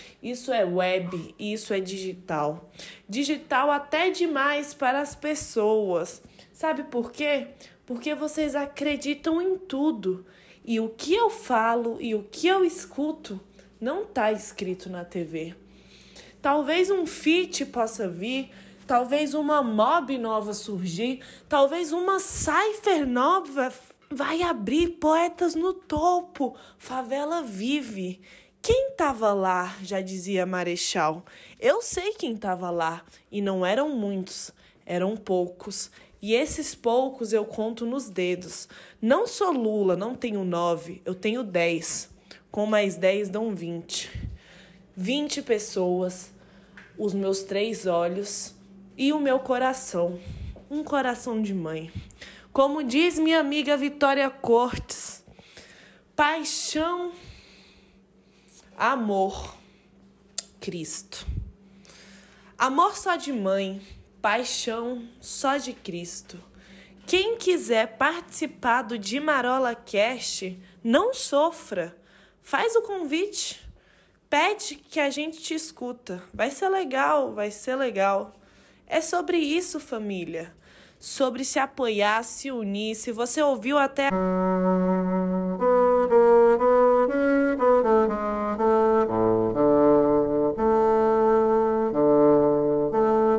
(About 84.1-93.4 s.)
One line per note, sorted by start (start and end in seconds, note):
84.10 85.58 F#3
85.58 86.08 B3
86.09 86.58 A#3
86.58 87.07 B3
87.07 87.57 C#4
87.58 87.82 B3
87.82 88.07 A3
88.07 88.57 G#3
88.57 89.07 A3
89.07 89.53 A2
89.53 90.52 D3
90.56 91.91 A3
91.91 92.91 D3
92.91 93.39 A3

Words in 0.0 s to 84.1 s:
isso é web, isso é digital. Digital até demais para as pessoas. Sabe por quê? Porque vocês acreditam em tudo. E o que eu falo e o que eu escuto não está escrito na TV. Talvez um feat possa vir, talvez uma mob nova surgir, talvez uma cipher nova vai abrir poetas no topo. Favela vive. Quem estava lá, já dizia Marechal. Eu sei quem estava lá, e não eram muitos, eram poucos. E esses poucos eu conto nos dedos. Não sou Lula, não tenho nove, eu tenho dez. Com mais dez dão vinte. Vinte pessoas, os meus três olhos e o meu coração. Um coração de mãe. Como diz minha amiga Vitória Cortes, paixão, amor, Cristo. Amor só de mãe, paixão só de Cristo. Quem quiser participar do Dimarola Cast, não sofra. Faz o convite. Pede que a gente te escuta. Vai ser legal, vai ser legal. É sobre isso, família. Sobre se apoiar, se unir. Se você ouviu até